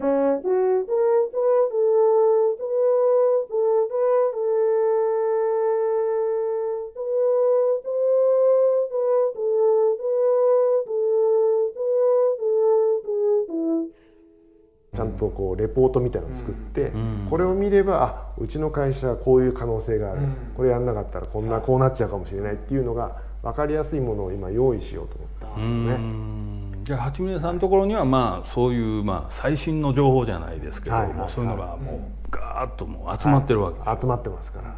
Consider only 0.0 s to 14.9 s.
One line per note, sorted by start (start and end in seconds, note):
0.00 0.42 C#4
0.43 0.87 F#4
0.87 1.31 A#4
1.33 1.70 B4
1.70 2.57 A4
2.59 3.46 B4
3.49 3.90 A4
3.90 4.33 B4
4.33 6.93 A4
6.95 7.82 B4
7.84 8.90 C5
8.90 9.33 B4
9.35 9.98 A4
9.98 10.85 B4
10.86 11.73 A4
11.75 12.38 B4
12.38 13.03 A4
13.04 13.47 G#4
13.48 13.91 E4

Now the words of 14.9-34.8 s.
ちゃんとこうレポートみたいなのを作って、ん。これを見ればあうちの会社はこういう可能性がある、うん。これやんなかったらこんなこうなっちゃうかもしれないっていうのが分かりやすいものを今用意しようと思ってますけどうね。ん。じゃあ八峰さんのところにはまあそういうまあ最新の情報じゃないですけど、はいはいはい。もうそういうのがもうガーッともう集まってるわけです、集まってますから。